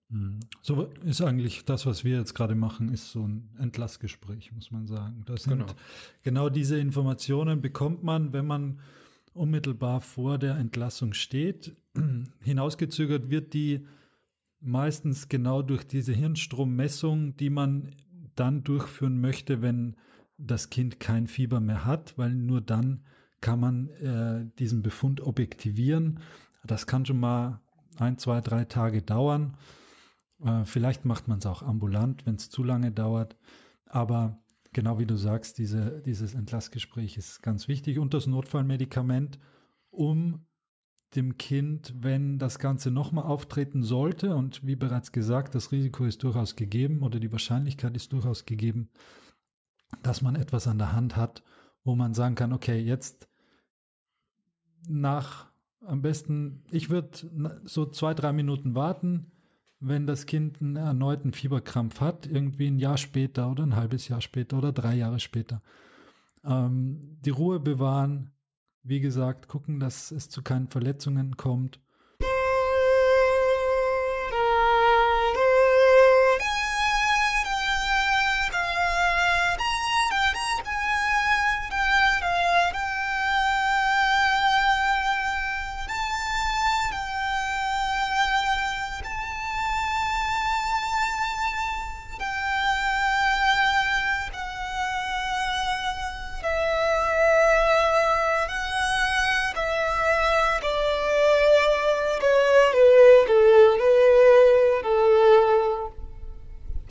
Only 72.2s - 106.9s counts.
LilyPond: \new Staff \with { instrumentName = "violin" } { \time 4/4 \tempo 4 = 57 c''2 ais'4 c''4 | gis''4 g''4 f''4 ais''8 g''16 ais''16 | gis''4 g''8 f''8 g''2~ | g''4 a''4 g''2 |
a''2. g''4~ | g''4 fis''2 e''4~ | e''4 fis''4 e''4 d''4~ | d''8 cis''8 b'8 a'8 b'4 a'4 | }